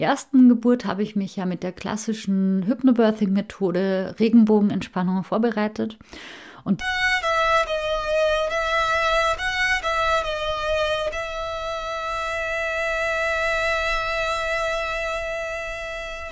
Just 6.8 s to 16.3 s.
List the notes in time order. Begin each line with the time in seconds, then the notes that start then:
6.80 F#5
7.22 E5
7.67 D#5
8.50 E5
9.38 F#5
9.82 E5
10.23 D#5
11.12 E5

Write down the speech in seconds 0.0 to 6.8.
ersten Geburt habe ich mich ja mit der klassischen Hypnobirthing-Methode Regenbogenentspannung vorbereitet. Und